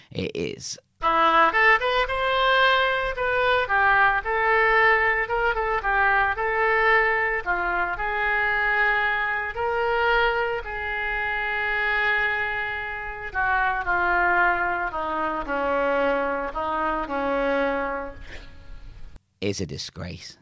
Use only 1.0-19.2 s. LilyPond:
\new Staff \with { instrumentName = "oboe" } { \time 4/4 \tempo 4 = 112 e'4 a'8 b'8 c''2 | b'4 g'4 a'2 | ais'8 a'8 g'4 a'2 | f'4 gis'2. |
ais'2 gis'2~ | gis'2. fis'4 | f'2 dis'4 cis'4~ | cis'4 dis'4 cis'2 | }